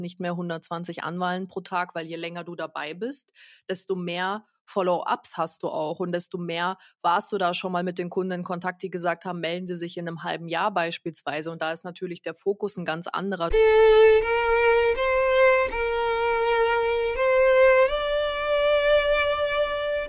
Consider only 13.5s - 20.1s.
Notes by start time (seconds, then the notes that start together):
13.52 A4
14.21 A#4
14.95 C5
15.71 A#4
17.16 C5
17.88 D5